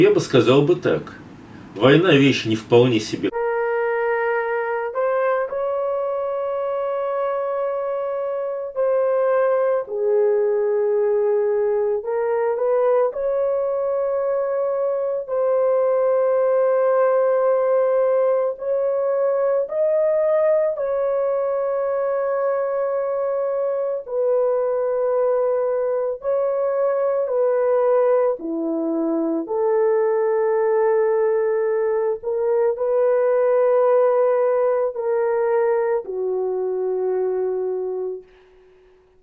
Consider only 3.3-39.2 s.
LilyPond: \new Staff \with { instrumentName = "horn" } { \time 4/4 \tempo 4 = 55 ais'4. c''8 cis''2~ | cis''4 c''4 gis'2 | ais'8 b'8 cis''2 c''4~ | c''2 cis''4 dis''4 |
cis''2. b'4~ | b'4 cis''4 b'4 e'4 | a'2~ a'8 ais'8 b'4~ | b'4 ais'4 fis'2 | }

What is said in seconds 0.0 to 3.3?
я бы сказал бы так, война вещь не вполне себе